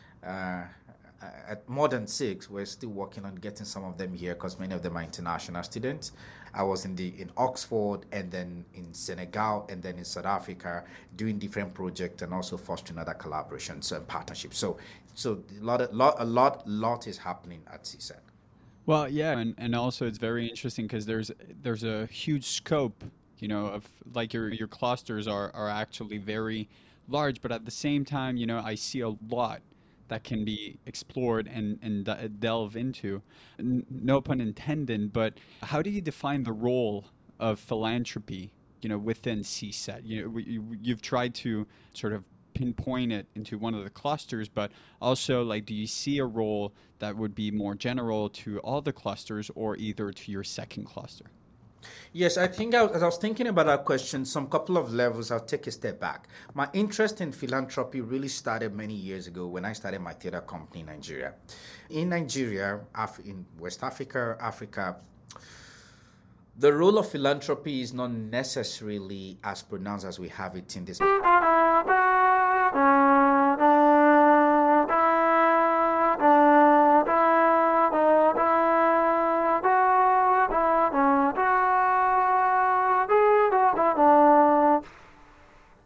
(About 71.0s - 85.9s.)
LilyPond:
\new Staff \with { instrumentName = "trombone" } { \time 4/4 \tempo 4 = 139 g'8 f'8 e'4 fis'2 | cis'2 d'2~ | d'4 e'2. | d'2 e'2 |
dis'4 e'2. | fis'2 e'4 cis'4 | fis'1 | gis'4 fis'8 e'8 d'2 | }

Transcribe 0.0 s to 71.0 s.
Uh, Uh, at more than six, we're still working on getting some of them here because many of them are international students. I was in the in Oxford and then in Senegal and then in South Africa doing different projects and also fostering other collaborations and partnerships. So, so a lot, a lot, a lot, lot is happening at CSET. Well, yeah, and, and also it's very interesting because there's there's a huge scope you know, of like your your clusters are are actually very large, but at the same time, you know, I see a lot that can be explored and and uh, delve into. N- no pun intended, but how do you define the role of philanthropy? You know, within CSET, you know, you, you've tried to sort of pinpoint it into one of the clusters, but also like, do you see a role that would be more general to all the clusters or either to your second cluster? Yes, I think I, as I was thinking about that question, some couple of levels, I'll take a step back. My interest in philanthropy really started many years ago when I started my theater company in Nigeria. In Nigeria, Af- in West Africa, Africa, the role of philanthropy is not necessarily as pronounced as we have it in this